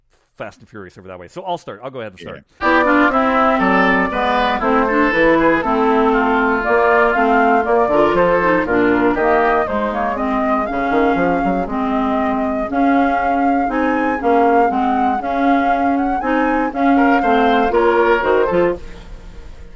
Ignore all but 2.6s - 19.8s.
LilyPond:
<<
  \new Staff \with { instrumentName = "flute" } { \time 4/4 \tempo 4 = 119 d''4 e''4 d''2 | c''4 b'4 a'2 | d''4 f''4 d''4 c''4 | ais'4 dis''4 c''8 cis''8 dis''4 |
f''2 dis''2 | f''2 gis''4 f''4 | fis''4 f''4. fis''8 gis''4 | f''2 cis''4 c''4 | }
  \new Staff \with { instrumentName = "oboe" } { \time 4/4 g'8 f'8 e'4 a'4 b'4 | e'8 a'4 gis'8 e'4 f'4~ | f'2~ f'8 ais'8 a'4 | f'4 g'4 dis'4 gis'4~ |
gis'1~ | gis'1~ | gis'1~ | gis'8 ais'8 c''4 ais'4. a'8 | }
  \new Staff \with { instrumentName = "clarinet" } { \time 4/4 e'8 d'8 c'2 b4 | c'8 d'8 e'4 c'2 | ais4 c'4 ais8 f'4 dis'8 | d'4 ais4 gis8 ais8 c'4 |
cis'2 c'2 | cis'2 dis'4 cis'4 | c'4 cis'2 dis'4 | cis'4 c'4 f'4 fis'8 f'8 | }
  \new Staff \with { instrumentName = "bassoon" } { \time 4/4 b4 c'4 fis4 gis4 | a4 e4 a2 | ais4 a4 ais8 d8 f4 | ais,4 dis4 gis2 |
cis8 dis8 f8 fis8 gis2 | cis'2 c'4 ais4 | gis4 cis'2 c'4 | cis'4 a4 ais4 dis8 f8 | }
>>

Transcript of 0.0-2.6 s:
fast and furious over that way. So I'll start. I'll go ahead and start.